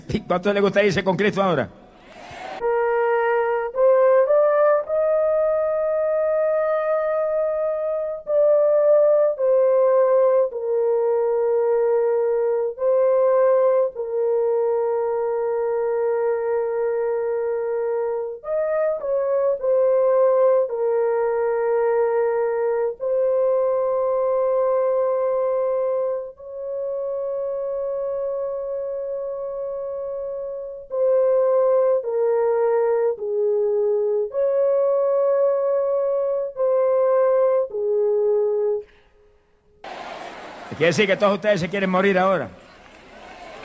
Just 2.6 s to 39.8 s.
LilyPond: \new Staff \with { instrumentName = "horn" } { \time 4/4 \tempo 4 = 53 ais'4 c''8 d''8 dis''2~ | dis''4 d''4 c''4 ais'4~ | ais'4 c''4 ais'2~ | ais'2 dis''8 cis''8 c''4 |
ais'2 c''2~ | c''4 cis''2.~ | cis''4 c''4 ais'4 gis'4 | cis''2 c''4 gis'4 | }